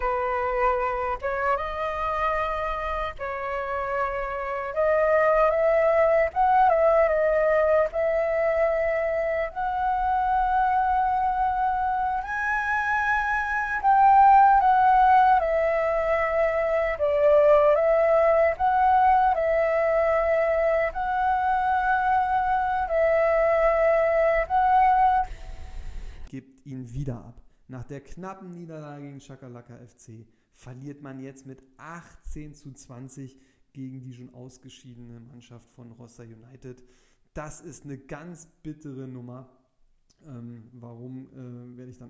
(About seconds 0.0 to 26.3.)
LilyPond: \new Staff \with { instrumentName = "flute" } { \time 4/4 \tempo 4 = 76 b'4. cis''8 dis''2 | cis''2 dis''4 e''4 | fis''8 e''8 dis''4 e''2 | fis''2.~ fis''8 gis''8~ |
gis''4. g''4 fis''4 e''8~ | e''4. d''4 e''4 fis''8~ | fis''8 e''2 fis''4.~ | fis''4 e''2 fis''4 | }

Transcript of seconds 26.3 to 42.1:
gibt ihn wieder ab. Nach der knappen Niederlage gegen Chakalaka FC verliert man jetzt mit 18 zu 20 gegen die schon ausgeschiedene Mannschaft von Rossa United. Das ist eine ganz bittere Nummer. Ähm, warum, äh, werde ich dann